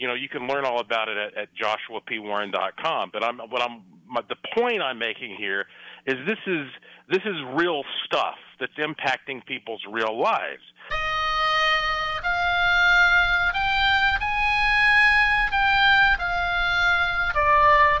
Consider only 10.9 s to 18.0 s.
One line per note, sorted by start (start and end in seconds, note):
10.90 12.21 D#5
12.23 13.53 F5
13.53 14.19 G5
14.20 15.51 G#5
15.51 16.17 G5
16.18 17.34 F5
17.34 18.00 D5